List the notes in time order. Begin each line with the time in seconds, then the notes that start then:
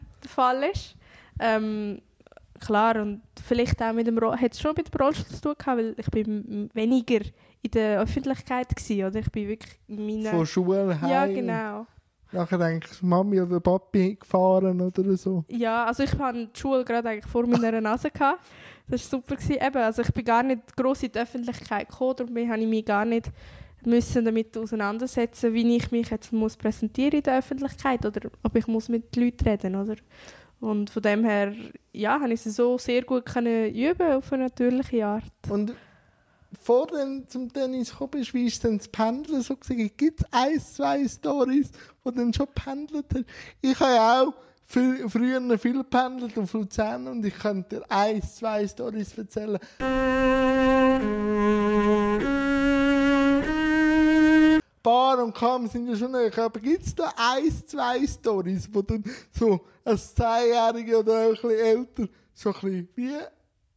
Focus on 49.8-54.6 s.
49.80 C4
51.00 G#3
52.22 C#4
53.44 D#4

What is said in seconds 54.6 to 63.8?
Bar und Kam sind ja schon nicht, aber gibt es da ein, zwei Stories, wo dann so als Zehnjährige oder auch ein bisschen älter so ein bisschen wie